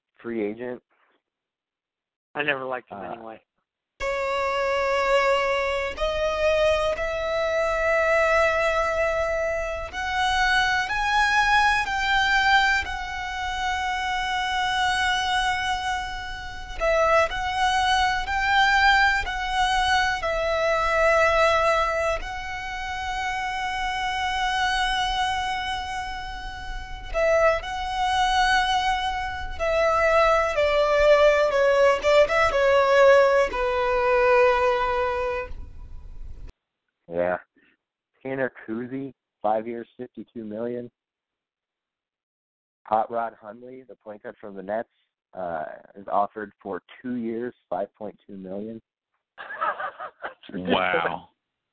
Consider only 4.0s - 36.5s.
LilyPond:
\new Staff \with { instrumentName = "violin" } { \time 4/4 \tempo 4 = 61 cis''2 dis''4 e''4~ | e''2 fis''4 gis''4 | g''4 fis''2.~ | fis''4 e''8 fis''4 g''4 fis''8~ |
fis''8 e''2 fis''4.~ | fis''2.~ fis''8 e''8 | fis''2 e''4 d''4 | cis''8 d''16 e''16 cis''4 b'2 | }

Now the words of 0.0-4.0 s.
free agent. I never liked him uh, anyway.